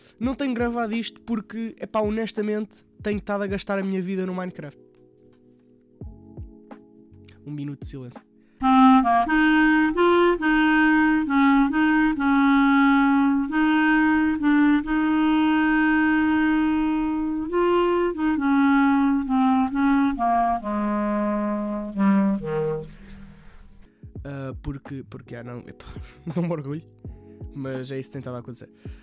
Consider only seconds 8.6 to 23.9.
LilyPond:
\new Staff \with { instrumentName = "clarinet" } { \time 4/4 \tempo 4 = 135 c'4 ais8 dis'4. f'4 | dis'2 cis'4 dis'4 | cis'2. dis'4~ | dis'4 d'4 dis'2~ |
dis'1 | f'4. dis'8 cis'2 | c'4 cis'4 ais4 gis4~ | gis2 g4 dis4 | }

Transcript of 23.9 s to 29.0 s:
Ah, porque, porque, ah, não, epá, não me orgulho. Mas é isso que tem estado a acontecer.